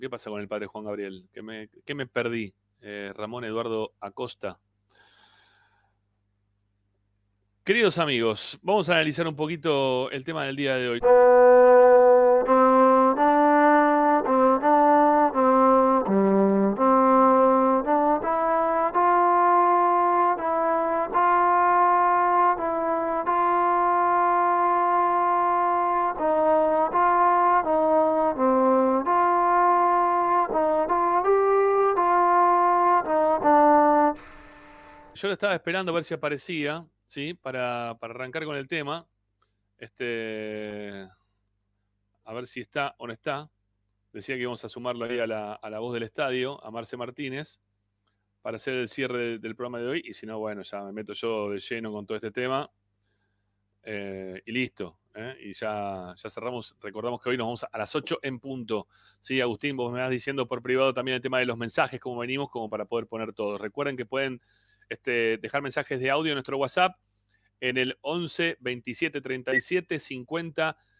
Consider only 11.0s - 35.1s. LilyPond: \new Staff \with { instrumentName = "trombone" } { \time 4/4 \tempo 4 = 83 b2 c'4 d'4~ | d'8 c'8 d'4 c'4 g4 | c'4. d'8 e'4 f'4~ | f'4 e'4 f'2 |
e'4 f'2.~ | f'4 dis'4 f'4 dis'4 | c'4 f'2 dis'8 f'8 | g'4 f'4. dis'8 d'4 | }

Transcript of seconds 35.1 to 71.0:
Yo estaba esperando a ver si aparecía, ¿sí? Para, para arrancar con el tema. Este, a ver si está o no está. Decía que íbamos a sumarlo ahí a la, voz del estadio, a Marce Martínez, para hacer el cierre del programa de hoy. Y si no, bueno, ya me meto yo de lleno con todo este tema. Eh, y listo. ¿eh? Y ya, ya cerramos. Recordamos que hoy nos vamos a las 8 en punto. Sí, Agustín, vos me vas diciendo por privado también el tema de los mensajes, cómo venimos, como para poder poner todos. Recuerden que pueden este, dejar mensajes de audio en nuestro WhatsApp en el 11 27 37 50